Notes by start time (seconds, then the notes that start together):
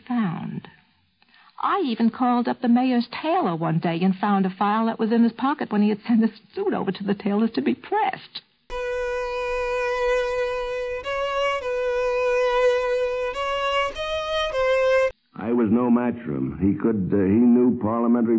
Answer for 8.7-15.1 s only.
8.70 B4
11.04 C#5
11.61 B4
13.33 C#5
13.95 D#5
14.52 C5